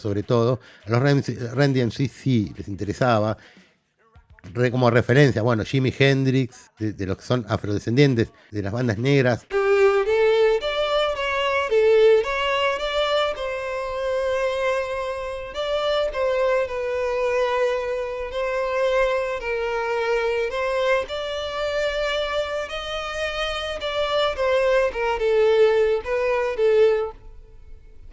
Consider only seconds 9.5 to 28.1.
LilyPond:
\new Staff \with { instrumentName = "violin" } { \time 4/4 \tempo 4 = 109 g'4 a'4 d''4 cis''4 | a'4 cis''4 d''4 c''4~ | c''2. d''4 | c''4 b'2. |
c''2 ais'2 | c''4 d''2. | dis''2 d''4 c''4 | ais'8 a'4. b'4 a'4 | }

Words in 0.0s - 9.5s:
sobre todo. A los Randy MC sí les interesaba re- como referencia, bueno, Jimi Hendrix, de, los que son afrodescendientes, de las bandas negras,